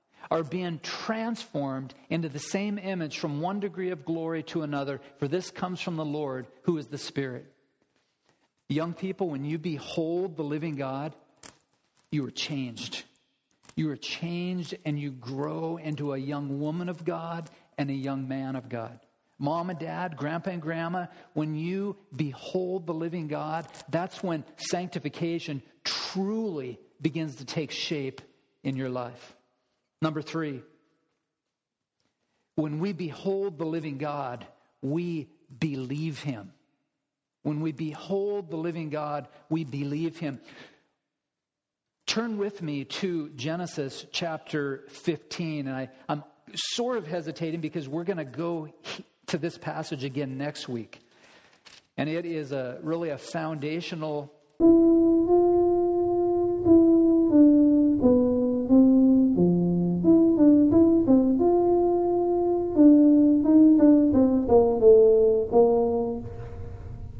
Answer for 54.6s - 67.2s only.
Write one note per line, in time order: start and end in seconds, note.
54.60 55.27 E4
55.27 56.63 F4
56.65 57.30 E4
57.30 57.98 D4
58.02 58.68 B3
58.68 59.35 C4
59.35 60.04 F3
60.04 60.36 E4
60.36 60.71 D4
60.71 61.05 E4
61.06 61.38 C4
61.38 62.75 F4
62.75 63.43 D4
63.43 63.77 D#4
63.78 64.12 D4
64.13 64.47 C4
64.48 64.80 A#3
64.80 65.48 A3
65.51 66.19 A#3